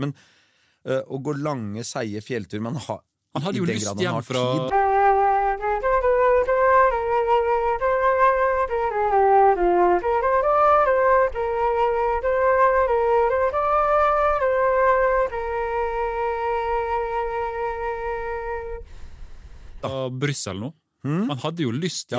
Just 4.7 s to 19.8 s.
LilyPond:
\new Staff \with { instrumentName = "flute" } { \time 4/4 \tempo 4 = 136 g'2 gis'8 c''8 b'4 | c''4 ais'2 c''4~ | c''4 ais'8 gis'8 g'4 f'4 | ais'8 c''8 d''4 c''4 ais'4~ |
ais'4 c''4. ais'4 c''8 | d''2 c''2 | ais'1~ | ais'1 | }